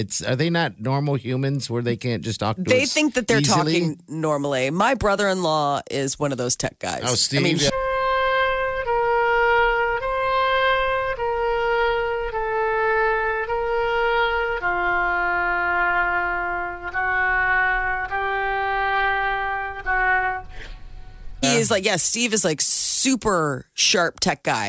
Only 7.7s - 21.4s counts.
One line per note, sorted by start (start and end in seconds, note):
7.70 8.85 C5
8.85 10.00 A#4
10.00 11.16 C5
11.17 12.32 A#4
12.32 13.47 A4
13.47 14.60 A#4
14.60 16.91 F4
16.93 18.08 F#4
18.10 19.83 G4
19.85 20.42 F#4